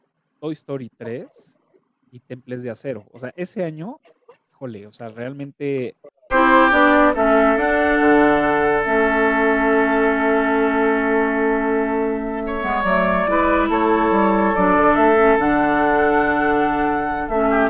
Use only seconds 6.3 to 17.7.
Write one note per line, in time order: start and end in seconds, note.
6.30 6.72 C4
6.30 6.71 E4
6.30 7.12 G4
6.30 6.71 C5
6.71 7.14 B3
6.71 7.13 D4
6.71 7.14 D5
7.14 7.56 A3
7.14 7.57 C#4
7.14 12.42 A4
7.14 7.58 E5
7.56 7.98 D4
7.56 8.84 D4
7.56 8.81 F#5
8.00 8.85 D3
8.81 12.63 A3
8.81 12.61 C#4
8.81 12.82 E5
12.46 13.30 C#5
12.61 12.84 G#3
12.61 12.82 B3
12.82 13.26 F#3
12.82 13.27 A3
12.82 13.67 D5
13.27 13.69 G#3
13.27 14.54 E4
13.27 13.69 B4
13.69 14.10 A3
13.69 17.50 A4
13.69 14.55 C#5
14.10 14.53 G3
14.55 14.76 F#3
14.55 15.16 D4
14.55 14.95 D5
14.76 14.97 D3
14.95 15.37 A3
14.95 15.37 E5
15.16 15.37 C#4
15.37 17.27 D3
15.37 17.30 D4
15.37 17.28 F#5
17.28 17.69 A3
17.28 17.69 C#4
17.28 17.69 E5
17.50 17.69 G4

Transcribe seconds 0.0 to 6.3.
Toy Story 3 y Temples de Acero. O sea, ese año, híjole, o sea, realmente,